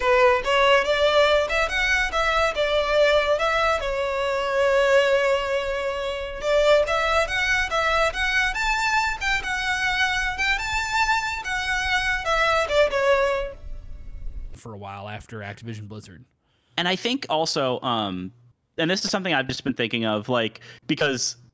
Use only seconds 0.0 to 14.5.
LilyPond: \new Staff \with { instrumentName = "violin" } { \time 4/4 \tempo 4 = 142 b'4 cis''4 d''4. e''8 | fis''4 e''4 d''2 | e''4 cis''2.~ | cis''2.~ cis''16 d''8.~ |
d''16 e''4 fis''4 e''4 fis''8.~ | fis''16 a''4. g''8 fis''4.~ fis''16~ | fis''8 g''8 a''2 fis''4~ | fis''4 e''4 d''8 cis''4. | }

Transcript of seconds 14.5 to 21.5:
for a while after Activision Blizzard. and I think also, um, and this is something I've just been thinking of, like because